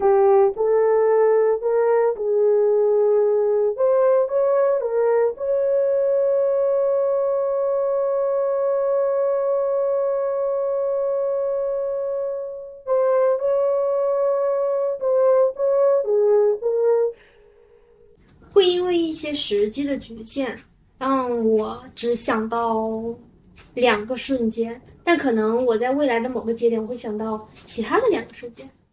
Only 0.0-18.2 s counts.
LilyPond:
\new Staff \with { instrumentName = "horn" } { \time 4/4 \tempo 4 = 112 g'4 a'2 ais'4 | gis'2. c''4 | cis''4 ais'4 cis''2~ | cis''1~ |
cis''1~ | cis''1 | c''4 cis''2. | c''4 cis''4 gis'4 ais'4 | }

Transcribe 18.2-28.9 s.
会因为一些时机的局限，让我只想到两个瞬间。但可能我在未来的某个节点，我会想到其他的两个瞬间。